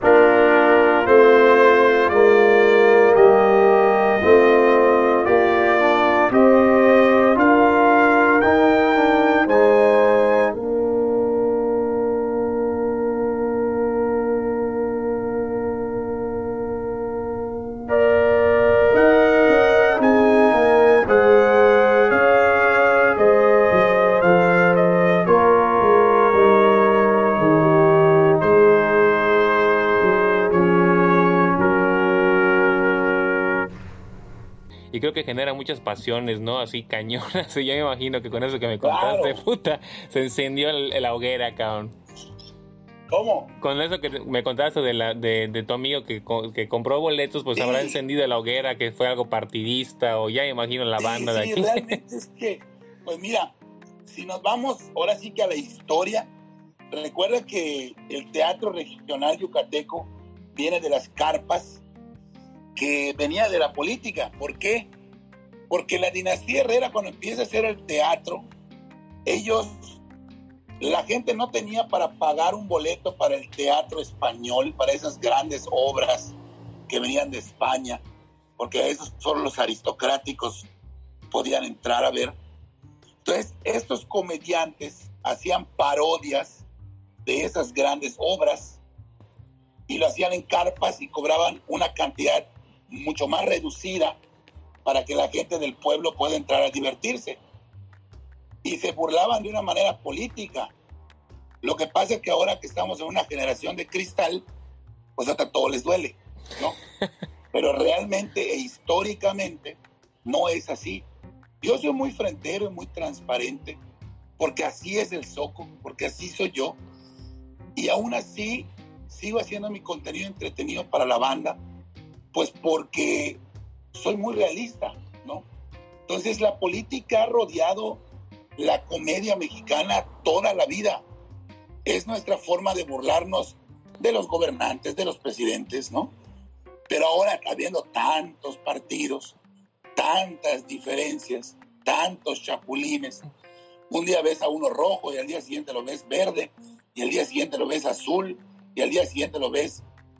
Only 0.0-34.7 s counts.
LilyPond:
<<
  \new Staff \with { instrumentName = "trumpet" } { \time 4/4 \tempo 4 = 57 ais'4 c''4 d''4 dis''4~ | dis''4 d''4 dis''4 f''4 | g''4 gis''4 f''2~ | f''1~ |
f''2 fis''4 gis''4 | fis''4 f''4 dis''4 f''8 dis''8 | cis''2. c''4~ | c''4 cis''4 ais'2 | }
  \new Staff \with { instrumentName = "horn" } { \time 4/4 f'2. g'4 | f'2 c''4 ais'4~ | ais'4 c''4 ais'2~ | ais'1~ |
ais'4 d''4 dis''4 gis'8 ais'8 | c''4 cis''4 c''2 | ais'2 gis'16 g'8. gis'4~ | gis'2 fis'2 | }
  \new Staff \with { instrumentName = "trombone" } { \time 4/4 d'4 c'4 ais2 | c'4 g'8 d'8 g'4 f'4 | dis'8 d'8 dis'4 d'2~ | d'1~ |
d'4 ais'2 dis'4 | gis'2. a'4 | f'4 dis'2.~ | dis'4 cis'2. | }
  \new Staff \with { instrumentName = "tuba" } { \time 4/4 ais4 a4 gis4 g4 | a4 ais4 c'4 d'4 | dis'4 gis4 ais2~ | ais1~ |
ais2 dis'8 cis'8 c'8 ais8 | gis4 cis'4 gis8 fis8 f4 | ais8 gis8 g4 dis4 gis4~ | gis8 fis8 f4 fis2 | }
>>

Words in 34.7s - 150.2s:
y creo que genera muchas pasiones, ¿no? Así cañonas. Y yo me imagino que con eso que me contaste, puta, se encendió la hoguera, cabrón. ¿Cómo? Con eso que me contaste de, la, de, tu amigo que, que, compró boletos, pues habrá encendido la hoguera, que fue algo partidista, o ya imagino la banda de aquí. realmente es que, pues mira, si nos vamos ahora sí que a la historia, recuerda que el teatro regional yucateco viene de las carpas que venía de la política. ¿Por qué? Porque la dinastía Herrera cuando empieza a hacer el teatro, ellos, la gente no tenía para pagar un boleto para el teatro español, para esas grandes obras que venían de España, porque esos solo los aristocráticos podían entrar a ver. Entonces, estos comediantes hacían parodias de esas grandes obras y lo hacían en carpas y cobraban una cantidad mucho más reducida para que la gente del pueblo pueda entrar a divertirse. Y se burlaban de una manera política. Lo que pasa es que ahora que estamos en una generación de cristal, pues hasta todo les duele, ¿no? Pero realmente e históricamente no es así. Yo soy muy frentero y muy transparente, porque así es el Soco, porque así soy yo. Y aún así sigo haciendo mi contenido entretenido para la banda, pues porque soy muy realista, ¿no? Entonces la política ha rodeado la comedia mexicana toda la vida. Es nuestra forma de burlarnos de los gobernantes, de los presidentes, ¿no? Pero ahora, habiendo tantos partidos, tantas diferencias, tantos chapulines, un día ves a uno rojo y al día siguiente lo ves verde, y al día siguiente lo ves azul, y al día siguiente lo ves